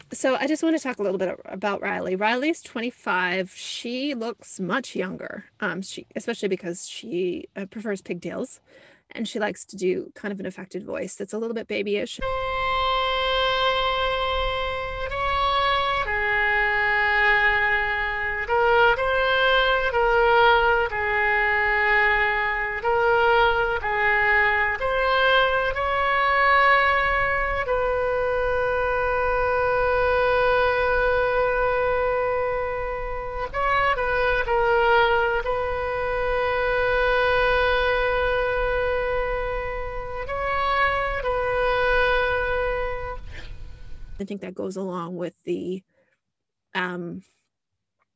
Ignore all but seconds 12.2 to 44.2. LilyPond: \new Staff \with { instrumentName = "oboe" } { \time 4/4 \tempo 4 = 62 c''2. cis''4 | gis'2~ gis'8 ais'8 c''4 | ais'4 gis'2 ais'4 | gis'4 c''4 cis''2 |
b'1~ | b'2 cis''8 b'8 ais'4 | b'1~ | b'4 cis''4 b'2 | }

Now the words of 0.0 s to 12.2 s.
So I just want to talk a little bit about Riley. Riley's 25. She looks much younger, um, she especially because she uh, prefers pigtails, and she likes to do kind of an affected voice that's a little bit babyish.